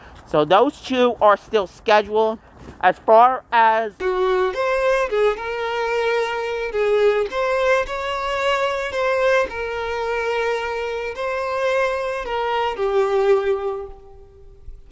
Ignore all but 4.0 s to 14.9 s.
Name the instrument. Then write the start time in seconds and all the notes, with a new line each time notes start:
violin
4.00 F#4
4.54 C5
5.09 G#4
5.37 A#4
6.71 G#4
7.31 C5
7.86 C#5
8.91 C5
9.49 A#4
11.15 C5
12.25 A#4
12.76 G4